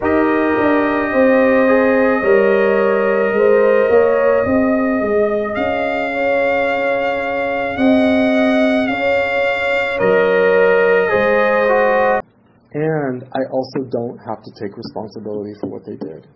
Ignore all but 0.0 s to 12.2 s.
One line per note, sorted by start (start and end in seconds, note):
0.00 0.56 D#4
0.00 1.67 G4
0.00 1.10 A#4
0.00 5.54 D#5
0.59 1.13 D4
1.12 2.22 C4
1.12 2.20 C5
1.67 2.22 G#4
2.20 3.31 G3
2.20 4.44 A#4
2.20 3.31 C#5
3.31 3.87 G#3
3.31 3.90 C5
3.89 4.45 A#3
3.89 4.44 C#5
4.44 5.01 C4
4.44 9.98 G#4
4.44 6.11 D#5
5.01 5.56 G#3
5.54 7.77 C#4
5.54 7.77 F5
6.13 7.77 C#5
7.77 8.88 C4
7.77 8.88 D#5
7.77 8.87 F#5
8.87 9.99 C#4
8.87 11.09 C#5
8.87 9.98 F5
9.98 11.11 F#3
9.98 11.09 A#4
9.98 12.20 D#5
11.09 12.20 G#3
11.09 11.64 G#4
11.09 12.20 C5
11.68 12.20 F#4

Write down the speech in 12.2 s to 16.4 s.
and I also don't have to take responsibility for what they did.